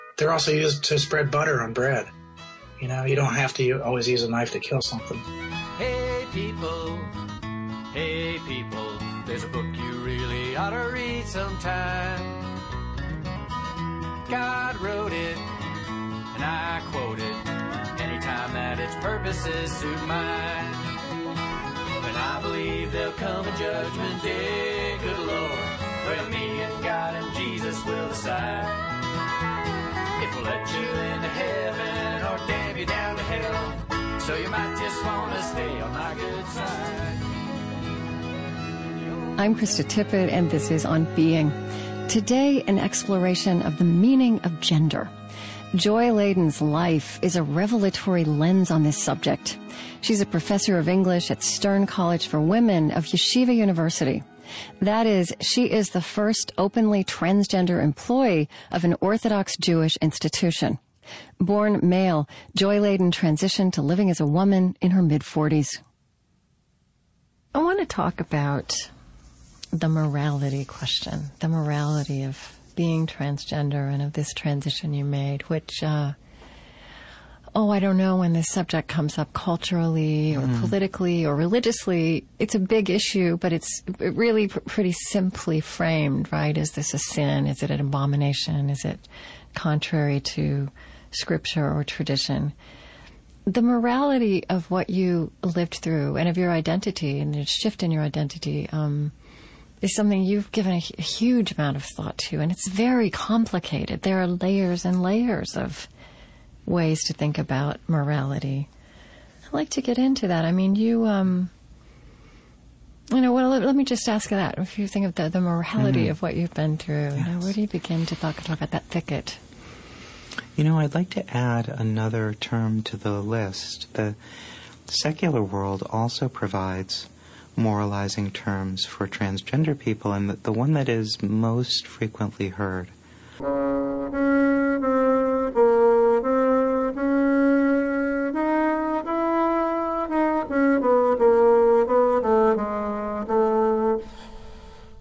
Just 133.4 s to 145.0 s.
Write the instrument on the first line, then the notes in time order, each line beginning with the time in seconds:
bassoon
133.40 C#3
134.11 C#4
134.80 C4
135.54 A#3
136.22 C4
136.95 C#4
138.33 D#4
139.04 E4
140.09 D#4
140.49 C#4
140.81 B3
141.18 A#3
141.86 B3
142.21 A3
142.55 G#3
143.27 A3